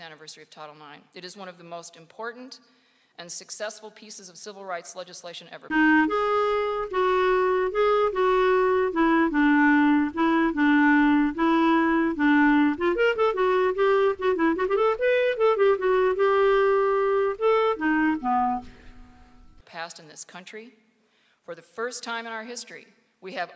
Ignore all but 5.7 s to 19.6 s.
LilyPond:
\new Staff \with { instrumentName = "clarinet" } { \time 4/4 \tempo 4 = 149 dis'4 gis'2 fis'4~ | fis'4 gis'4 fis'2 | e'4 d'2 e'4 | d'2 e'2 |
d'4. f'8 ais'8 a'8 fis'4 | g'4 fis'8 e'8 fis'16 g'16 a'8 b'4 | a'8 g'8 fis'4 g'2~ | g'4 a'4 dis'4 b4 | }